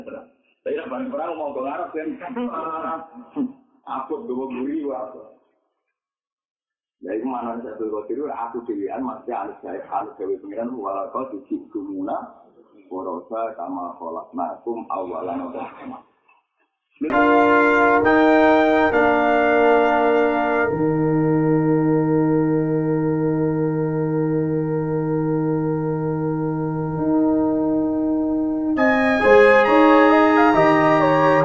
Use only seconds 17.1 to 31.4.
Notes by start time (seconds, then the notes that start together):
17.10 D4 F4 A#4 F5
18.02 D#4 G5
18.91 A#3 D4 F5
20.69 D#3 D#4 G5
26.97 D#4
28.76 C4 D#5 G#5
29.19 G#3 G#4 C5
29.64 D#4 C#5 A#5
30.10 D#5
30.36 F5
30.54 D#3 G4 D#5
31.00 C#5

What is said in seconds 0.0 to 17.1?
terus. Tapi bareng-bareng mau ke Arab kan. Aku dua buri waktu. Jadi mana satu kau tiru aku pilihan masih harus saya harus dewi pengiran walau kau tujuh kumuna borosa kama kolak nakum awalan udah sama. Lo